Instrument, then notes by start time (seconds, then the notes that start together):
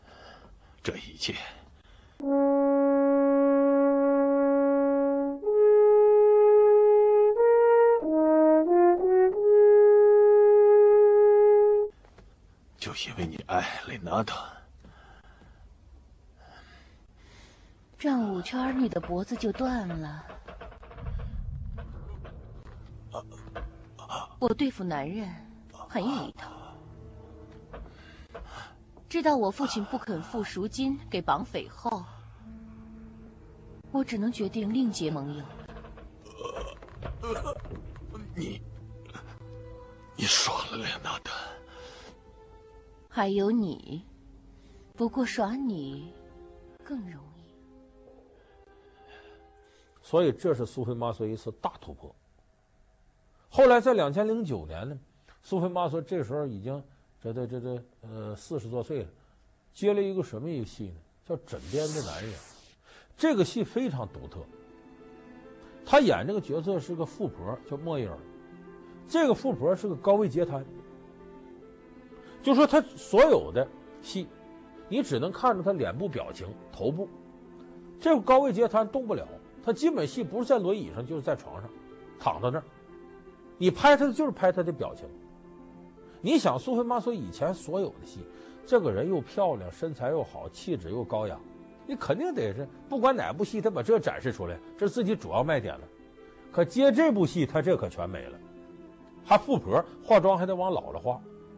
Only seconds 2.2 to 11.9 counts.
horn
2.20 C#4
5.42 G#4
7.36 A#4
8.02 D#4
8.65 F4
8.99 F#4
9.32 G#4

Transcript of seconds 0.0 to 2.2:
这一切。